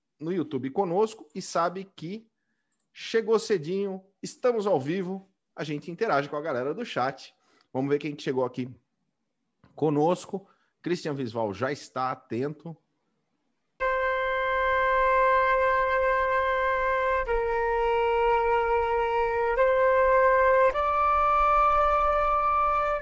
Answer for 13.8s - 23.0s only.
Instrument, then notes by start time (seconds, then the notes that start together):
flute
13.80 C5
17.26 A#4
19.56 C5
20.73 D5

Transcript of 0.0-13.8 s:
no YouTube conosco e sabe que chegou cedinho, estamos ao vivo, a gente interage com a galera do chat. Vamos ver quem que chegou aqui conosco. Christian Visval já está atento.